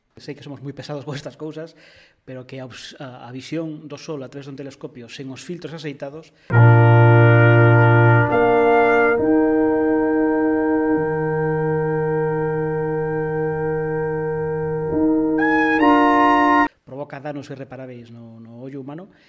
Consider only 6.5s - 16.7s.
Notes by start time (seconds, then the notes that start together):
6.50 A#2 F4 A#4
6.57 D4
8.30 A#3 A#4 F5
9.16 D#4 G5
10.94 D#3
14.91 D#4
15.37 G#5
15.78 D4 F4 A#5